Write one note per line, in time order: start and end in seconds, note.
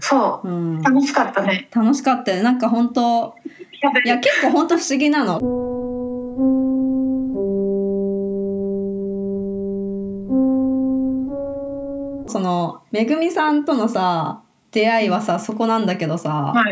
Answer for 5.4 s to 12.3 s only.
5.40 6.36 B3
6.36 7.34 C4
7.34 10.29 G3
10.29 11.27 C4
11.27 12.25 C#4